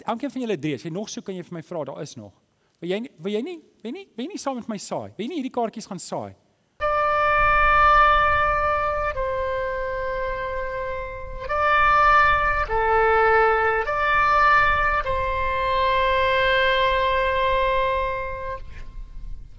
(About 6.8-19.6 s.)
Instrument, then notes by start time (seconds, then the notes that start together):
oboe
6.80 D5
9.15 C5
11.48 D5
12.68 A4
13.85 D5
15.04 C5